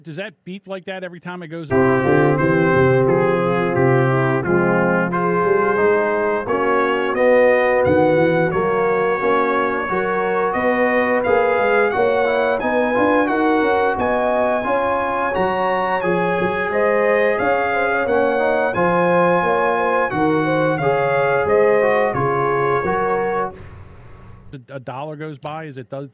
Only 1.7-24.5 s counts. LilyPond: <<
  \new Staff \with { instrumentName = "trumpet" } { \time 4/4 \tempo 4 = 88 g'4 c''4 gis'4 g'4 | f'4 c''2 cis''4 | dis''4 fis''4 cis''2~ | cis''4 dis''4 f''4 fis''4 |
gis''4 fis''4 gis''2 | ais''4 gis''4 dis''4 f''4 | fis''4 gis''2 fis''4 | f''4 dis''4 cis''2 | }
  \new Staff \with { instrumentName = "horn" } { \time 4/4 e'8 f'8 g'4. f'4 e'8 | c'4 gis'2 fis'4~ | fis'1 | ais'4 b'2 cis''4 |
b'4 ais'4 dis''4 cis''4~ | cis''2 c''4 cis''8 c''16 cis''16~ | cis''4 c''4 cis''8 c''8 ais'8 c''8 | cis''4 c''4 gis'4 ais'4 | }
  \new Staff \with { instrumentName = "trombone" } { \time 4/4 c'1 | gis4 f'4 dis'4 cis'4 | b2 ais4 cis'4 | fis'2 gis'4 fis'8 e'8 |
dis'8 f'8 fis'2 f'4 | fis'4 gis'2. | cis'8 dis'8 f'2 fis'4 | gis'4. fis'8 f'4 fis'4 | }
  \new Staff \with { instrumentName = "tuba" } { \time 4/4 c8 d8 e8 c8 f4 c4 | f4. g8 gis4 ais4 | b4 dis8 e8 fis4 ais4 | fis4 b4 ais8 gis8 ais4 |
b8 d'8 dis'8 cis'8 b4 cis'4 | fis4 f8 fis8 gis4 cis'4 | ais4 f4 ais4 dis4 | cis4 gis4 cis4 fis4 | }
>>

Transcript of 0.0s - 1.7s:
Does that beep like that every time it goes?